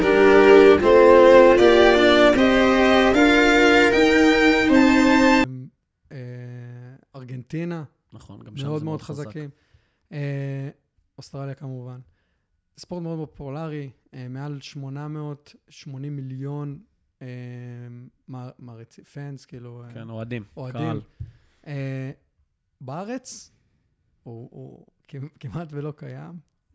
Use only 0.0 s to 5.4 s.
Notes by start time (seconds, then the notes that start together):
0.00 G3 D4 G4 A#4
0.78 A3 C4 F4 C5
1.57 A#3 G4 D5
1.94 D4
2.34 C4 G4 C5 D#5
3.12 D4 F4 A#4 F5
3.91 D#4 G5
4.68 C4 C5
4.74 A5